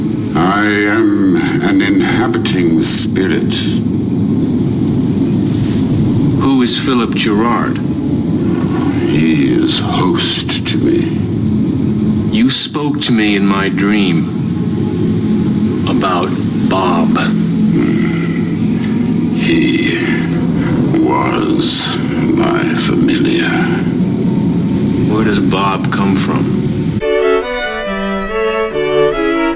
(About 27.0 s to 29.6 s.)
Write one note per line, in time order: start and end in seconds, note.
27.00 27.22 D4
27.00 27.43 F#4
27.00 27.42 A4
27.00 27.21 D5
27.21 27.41 C#4
27.21 27.41 E5
27.41 27.63 B3
27.41 28.29 B4
27.41 28.28 D5
27.41 27.84 F#5
27.64 27.85 A3
27.86 28.27 G3
27.86 28.72 E5
28.27 28.70 A3
28.27 28.71 A4
28.27 28.71 C#5
28.71 29.12 D3
28.71 29.13 F#4
28.71 29.14 A4
28.71 29.11 D5
29.11 29.55 C#4
29.11 29.56 E4
29.11 29.34 G#4
29.11 29.54 E5
29.34 29.55 A#4